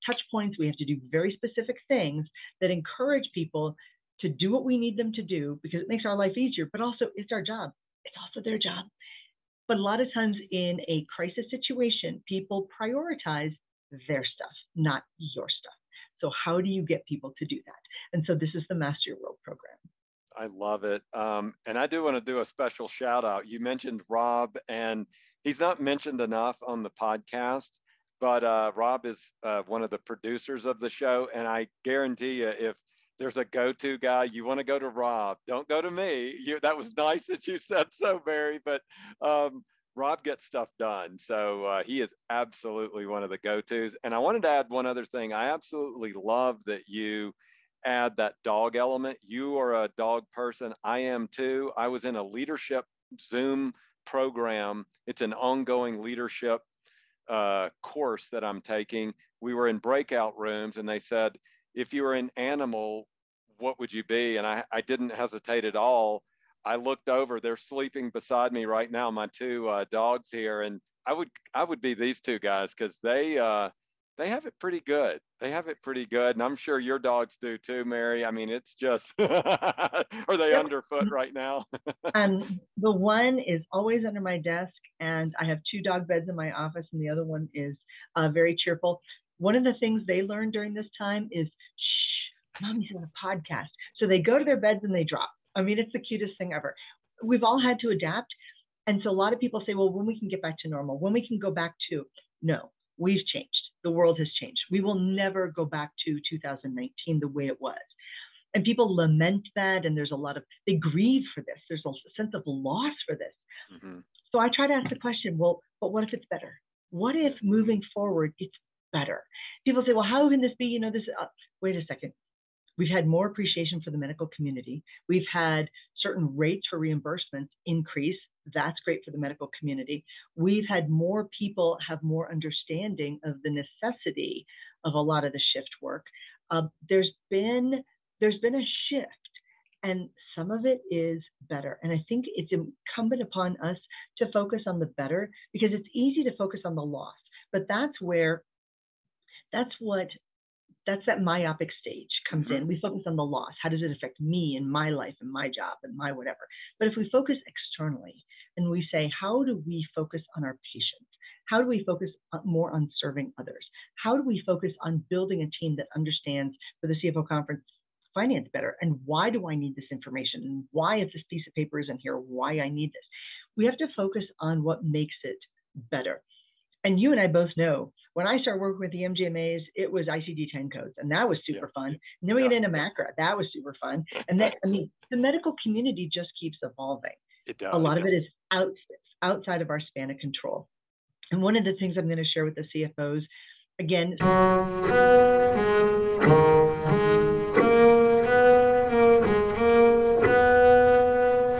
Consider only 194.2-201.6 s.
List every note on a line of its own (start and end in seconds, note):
194.21 194.88 F#3
194.89 195.55 B3
195.55 196.23 G#3
196.26 196.89 D#3
196.89 197.57 G#3
197.60 198.25 A#3
198.25 198.89 B3
198.89 199.23 A#3
199.25 199.56 G#3
199.56 200.23 A#3
200.26 201.60 B3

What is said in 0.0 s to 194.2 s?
touch points. We have to do very specific things that encourage people to do what we need them to do because it makes our life easier, but also it's our job. It's also their job. But a lot of times in a crisis situation, people prioritize their stuff, not your stuff. So, how do you get people to do that? And so, this is the Master Your World program. I love it. Um, and I do want to do a special shout out. You mentioned Rob, and he's not mentioned enough on the podcast, but uh, Rob is uh, one of the producers of the show. And I guarantee you, if there's a go-to guy, you want to go to Rob. Don't go to me. You, that was nice that you said so, Mary. But um, Rob gets stuff done, so uh, he is absolutely one of the go-tos. And I wanted to add one other thing. I absolutely love that you add that dog element. You are a dog person. I am too. I was in a leadership Zoom program. It's an ongoing leadership uh, course that I'm taking. We were in breakout rooms and they said, if you were an animal, what would you be? And I, I didn't hesitate at all. I looked over, they're sleeping beside me right now, my two uh, dogs here. And I would, I would be these two guys because they, uh, they have it pretty good. They have it pretty good. And I'm sure your dogs do too, Mary. I mean, it's just, are they yep. underfoot right now? um, the one is always under my desk, and I have two dog beds in my office, and the other one is uh, very cheerful. One of the things they learned during this time is, shh, mommy's on a podcast. So they go to their beds and they drop. I mean, it's the cutest thing ever. We've all had to adapt. And so a lot of people say, well, when we can get back to normal, when we can go back to, no, we've changed the world has changed. We will never go back to 2019 the way it was. And people lament that, and there's a lot of, they grieve for this. There's a sense of loss for this. Mm-hmm. So I try to ask the question well, but what if it's better? What if moving forward, it's better? People say, well, how can this be? You know, this, uh, wait a second. We've had more appreciation for the medical community. We've had certain rates for reimbursements increase. That's great for the medical community. We've had more people have more understanding of the necessity of a lot of the shift work. Uh, there's been there's been a shift, and some of it is better. And I think it's incumbent upon us to focus on the better because it's easy to focus on the loss, but that's where that's what that's that myopic stage comes mm-hmm. in. We focus on the loss. How does it affect me and my life and my job and my whatever? But if we focus externally and we say, how do we focus on our patients? How do we focus more on serving others? How do we focus on building a team that understands for the CFO conference finance better? And why do I need this information? And why is this piece of paper isn't here? Why I need this? We have to focus on what makes it better. And you and I both know when I started working with the MGMAs, it was ICD 10 codes, and that was super fun. And then we yeah. get into MACRA, that was super fun. And then, I mean, the medical community just keeps evolving. It does. A lot of it is out, outside of our span of control. And one of the things I'm going to share with the CFOs, again,